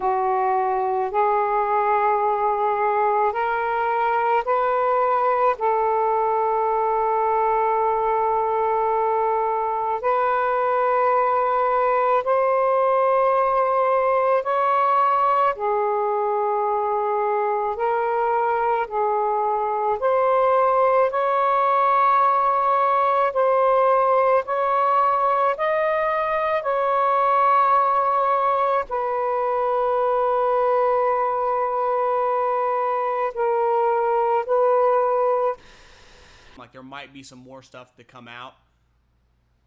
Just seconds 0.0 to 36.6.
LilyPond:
\new Staff \with { instrumentName = "saxophone" } { \time 4/4 \tempo 4 = 54 fis'4 gis'2 ais'4 | b'4 a'2.~ | a'4 b'2 c''4~ | c''4 cis''4 gis'2 |
ais'4 gis'4 c''4 cis''4~ | cis''4 c''4 cis''4 dis''4 | cis''2 b'2~ | b'2 ais'4 b'4 | }